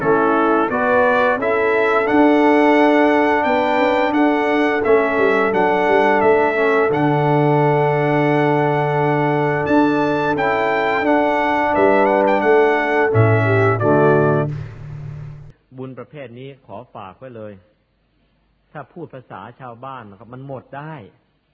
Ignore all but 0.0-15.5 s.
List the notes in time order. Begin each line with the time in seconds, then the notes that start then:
0.00 A3 C#4 E4 A4
0.69 B3 F#4 B4 D5
1.36 C#4 E4 A4 E5
2.05 D4 F#5
3.43 B3 B4 G5
3.78 C#4
4.11 D4 A4 F#5
4.83 A3 C#4 E5
5.18 G3
5.52 F#3 D4 F#5
5.87 G3
6.20 A3 E5
6.55 C#4
6.89 D3 D4 F#5
9.65 D4 A5
10.34 C#4 E4 G5
11.01 D4 F#5
11.73 G3 B4 E5
12.05 F#5
12.26 G5
12.41 A3 A4 F#5
13.10 A2 C#4 E5
13.44 G4
13.78 D3 A3 F#4 D5